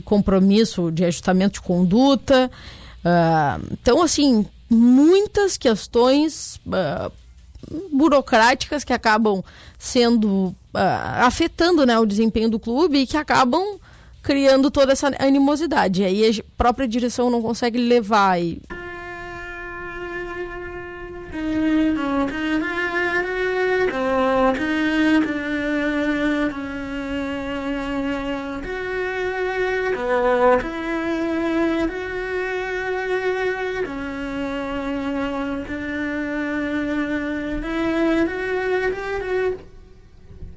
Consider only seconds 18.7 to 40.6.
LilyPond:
\new Staff \with { instrumentName = "cello" } { \time 4/4 \tempo 4 = 92 f'1 | dis'4 cis'8 dis'8 f'4 fis'4 | c'4 dis'4 d'2 | cis'2.~ cis'16 fis'8.~ |
fis'4~ fis'16 b4 e'4.~ e'16~ | e'16 fis'2. cis'8.~ | cis'2 d'2~ | d'4 e'4 fis'4 g'8 fis'8 | }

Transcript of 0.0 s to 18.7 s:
compromisso de ajustamento de conduta. Uh, então, assim, muitas questões uh, burocráticas que acabam sendo afetando né, o desempenho do clube e que acabam criando toda essa animosidade. E aí a própria direção não consegue levar e,